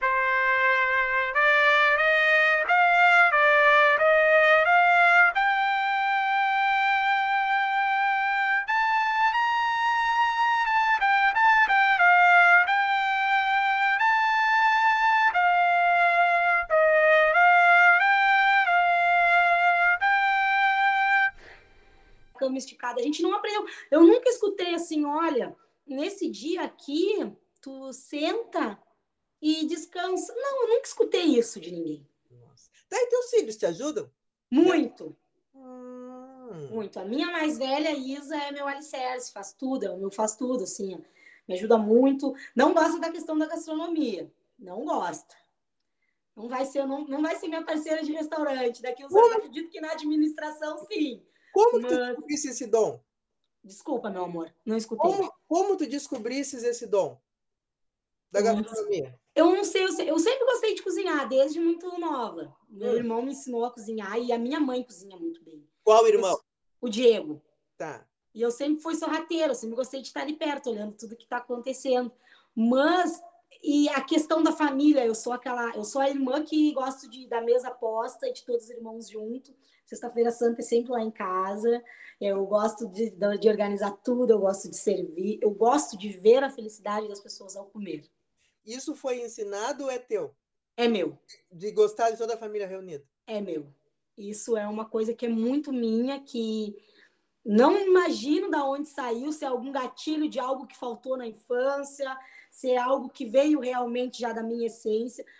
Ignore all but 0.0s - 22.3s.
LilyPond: \new Staff \with { instrumentName = "trumpet" } { \time 4/4 \tempo 4 = 90 c''2 d''4 dis''4 | f''4 d''4 dis''4 f''4 | g''1~ | g''4 a''4 ais''2 |
a''8 g''8 a''8 g''8 f''4 g''4~ | g''4 a''2 f''4~ | f''4 dis''4 f''4 g''4 | f''2 g''2 | }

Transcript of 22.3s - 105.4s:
cama esticada. A gente não aprendeu. Eu nunca escutei assim, olha, nesse dia aqui, tu senta e descansa. Não, eu nunca escutei isso de ninguém. Nossa. Tá, e teus filhos te ajudam? Muito. Hum. Muito. A minha mais velha, Isa, é meu alicerce, faz tudo, é o meu faz tudo, assim, me ajuda muito. Não gosta da questão da gastronomia, não gosta. Não vai ser, não, não vai ser minha parceira de restaurante. Daqui uns anos, acredito que na administração, sim. Como Mas... tu descobrisse esse dom? Desculpa, meu amor, não escutei. Como, como tu descobrisses esse dom da gastronomia? Eu não sei, eu, sei, eu sempre gostei de cozinhar, desde muito nova. Meu hum. irmão me ensinou a cozinhar e a minha mãe cozinha muito bem. Qual irmão? O Diego. Tá. E eu sempre fui sorrateira, sempre gostei de estar ali perto, olhando tudo que está acontecendo. Mas e a questão da família, eu sou aquela, eu sou a irmã que gosto de da mesa posta e de todos os irmãos junto. Sexta-feira Santa é sempre lá em casa. Eu gosto de, de organizar tudo, eu gosto de servir, eu gosto de ver a felicidade das pessoas ao comer. Isso foi ensinado ou é teu? É meu. De gostar de toda a família reunida? É meu. Isso é uma coisa que é muito minha, que não imagino da onde saiu, se é algum gatilho de algo que faltou na infância, se é algo que veio realmente já da minha essência,